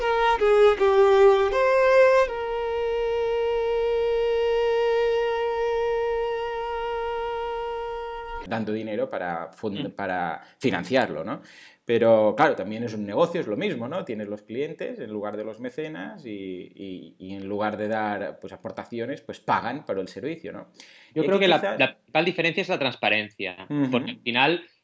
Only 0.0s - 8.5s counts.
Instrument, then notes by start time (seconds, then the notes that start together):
violin
0.00 A#4
0.38 G#4
0.78 G4
1.52 C5
2.27 A#4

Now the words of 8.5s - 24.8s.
dando dinero para, mm. para financiarlo, ¿no? Pero claro, también es un negocio, es lo mismo, ¿no? Tienes los clientes en lugar de los mecenas y, en lugar de dar pues, aportaciones, pues pagan por el servicio, ¿no? Yo creo que la, principal diferencia es la transparencia, porque al final